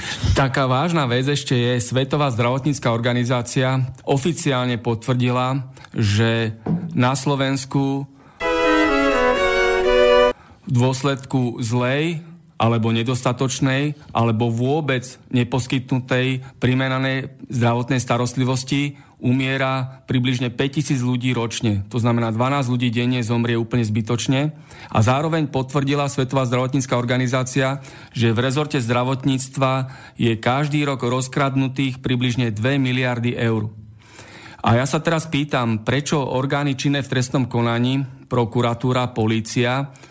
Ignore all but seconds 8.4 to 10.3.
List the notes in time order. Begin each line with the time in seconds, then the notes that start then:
8.40 E4 G#4 B4 E5
8.64 D#4
8.88 C#4 C#5
9.12 B3
9.36 A#3 F#4 F#5
9.84 B3 B4 D5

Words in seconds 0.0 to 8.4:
Taká vážna vec ešte je, Svetová zdravotnícká organizácia oficiálne potvrdila, že na Slovensku